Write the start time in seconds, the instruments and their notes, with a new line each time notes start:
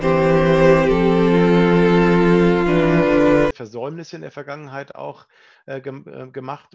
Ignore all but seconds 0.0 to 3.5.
0.00 cello E3, viola C4, violin G4 C5
0.88 cello F3, violin A4
1.31 violin F4
2.66 cello E3, viola D4, violin B4
3.05 cello D3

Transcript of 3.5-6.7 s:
Versäumnisse in der Vergangenheit auch äh, ge äh, gemacht